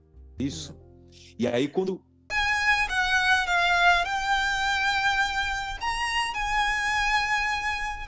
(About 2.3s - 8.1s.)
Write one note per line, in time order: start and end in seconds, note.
2.30 2.88 G#5
2.89 3.46 F#5
3.46 4.04 F5
4.05 5.78 G5
5.81 6.34 A#5
6.34 8.07 G#5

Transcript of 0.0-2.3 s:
Isso. E aí, quando.